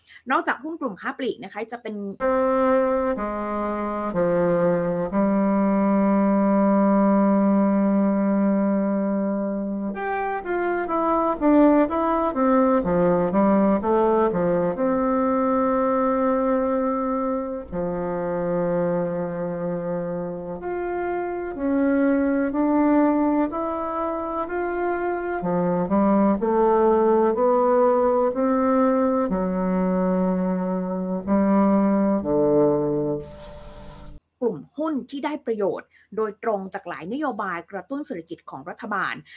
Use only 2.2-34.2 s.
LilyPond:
\new Staff \with { instrumentName = "bassoon" } { \time 4/4 \tempo 4 = 62 c'4 gis4 f4 g4~ | g1 | g'8 f'8 e'8 d'8 e'8 c'8 f8 g8 | a8 f8 c'2. |
f2. f'4 | cis'4 d'4 e'4 f'4 | f8 g8 a4 b4 c'4 | fis2 g4 d4 | }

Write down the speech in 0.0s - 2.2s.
นอกจากหุ้นกลุ่มค้าปลีกนะคะจะเป็น